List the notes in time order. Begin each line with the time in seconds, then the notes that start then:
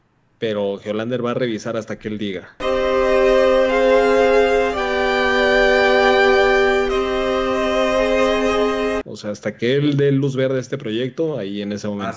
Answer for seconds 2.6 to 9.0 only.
2.60 C4 G4 C5 D#5
3.68 G#4 F5
4.72 B3 G4 D5 G5
6.88 C4 C5 D#5
7.95 G#4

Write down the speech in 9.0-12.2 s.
O sea, hasta que él dé luz verde a este proyecto, ahí en ese momento